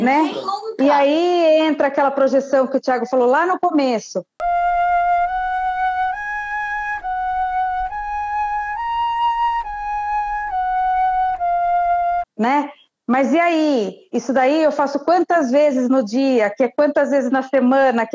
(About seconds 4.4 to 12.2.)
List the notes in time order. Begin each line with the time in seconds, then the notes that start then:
4.40 F5
5.26 F#5
6.12 G#5
7.01 F#5
7.89 G#5
8.75 A#5
9.63 G#5
10.49 F#5
11.38 F5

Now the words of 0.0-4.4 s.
né? E aí entra aquela projeção que o Thiago falou lá no começo,